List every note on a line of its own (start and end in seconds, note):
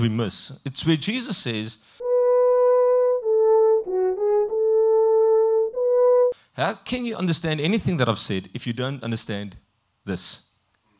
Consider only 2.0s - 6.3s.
2.00 3.22 B4
3.22 3.84 A4
3.86 4.16 F#4
4.16 4.47 G#4
4.49 5.72 A4
5.73 6.32 B4